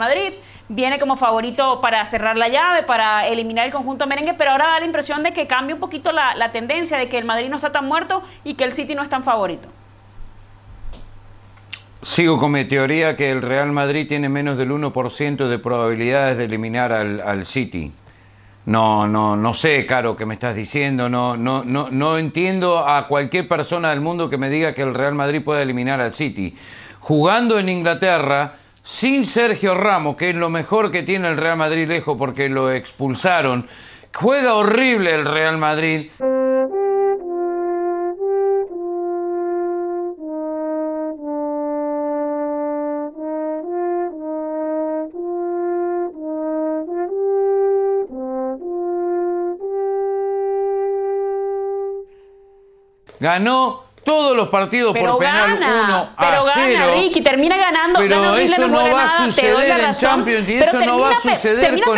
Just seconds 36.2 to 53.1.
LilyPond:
\new Staff \with { instrumentName = "horn" } { \time 4/4 \tempo 4 = 121 c'4 g'4 f'2 | g'4 f'2. | dis'2 d'2~ | d'2 dis'4 f'4 |
dis'2 f'2 | dis'4. f'8 g'2 | c'4 f'2 g'4~ | g'1 | }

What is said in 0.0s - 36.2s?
Madrid, viene como favorito para cerrar la llave, para eliminar el conjunto merengue, pero ahora da la impresión de que cambia un poquito la, tendencia, de que el Madrid no está tan muerto y que el City no es tan favorito. Sigo con mi teoría que el Real Madrid tiene menos del 1% de probabilidades de eliminar al, al City. No, no, no sé, Caro, qué me estás diciendo. No, no, no, no entiendo a cualquier persona del mundo que me diga que el Real Madrid puede eliminar al City. Jugando en Inglaterra, sin Sergio Ramos, que es lo mejor que tiene el Real Madrid lejos porque lo expulsaron. Juega horrible el Real Madrid.